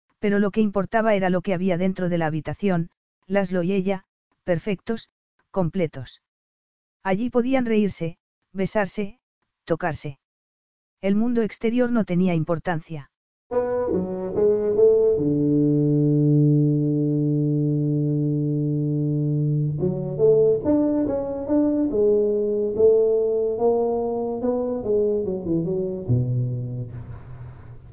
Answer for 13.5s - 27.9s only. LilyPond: \new Staff \with { instrumentName = "tuba" } { \time 4/4 \tempo 4 = 143 b4 fis4 gis4 a4 | d1~ | d1~ | d2. fis4 |
a4 d'4 cis'4 d'4 | gis2 a2 | ais2 b4 gis4 | fis8 e8 fis4 b,2 | }